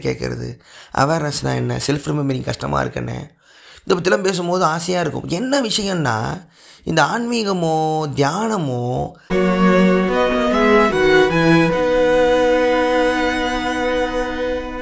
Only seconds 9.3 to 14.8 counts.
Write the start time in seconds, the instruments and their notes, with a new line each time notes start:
9.30 cello F#3, viola A#3, violin F#4 C#5
10.08 cello B3, viola B3, violin D#5
10.33 cello A#3
10.50 cello G#3, violin G#4 E5
10.89 cello D#3, viola F#4, violin B4 F#5
11.29 cello E3, viola E4, violin G#5
11.71 cello B3, viola D#4, violin F#5